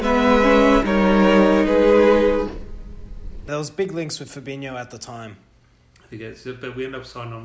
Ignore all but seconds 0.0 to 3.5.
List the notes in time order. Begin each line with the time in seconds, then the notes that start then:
0.00 G#3 B3 B4 E5
0.42 C#4
0.83 G3 D#4 A#4 C#5
1.64 G#3 G#4 B4